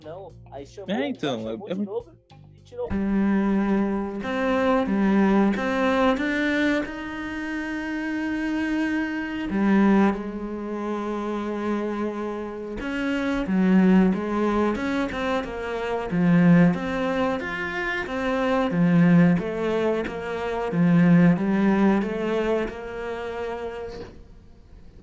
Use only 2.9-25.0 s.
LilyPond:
\new Staff \with { instrumentName = "cello" } { \time 4/4 \tempo 4 = 91 g2 c'4 g4 | c'4 d'4 dis'2~ | dis'2 g4 gis4~ | gis2. cis'4 |
fis4 gis4 cis'8 c'8 ais4 | f4 c'4 f'4 c'4 | f4 a4 ais4 f4 | g4 a4 ais2 | }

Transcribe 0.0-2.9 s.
não, aí chamou, é, então, chamou é, de novo e tirou